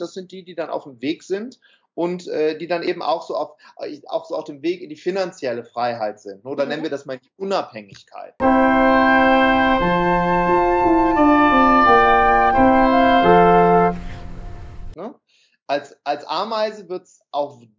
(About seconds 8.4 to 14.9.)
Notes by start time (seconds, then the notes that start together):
8.40 C4 E4 C5 G5
9.79 F3 F4 A5
10.47 F4
10.84 E4
11.15 D4 D5
11.50 C4
11.85 A#3 G5
12.52 C4 E4 C5
12.90 F5
13.22 F3 A4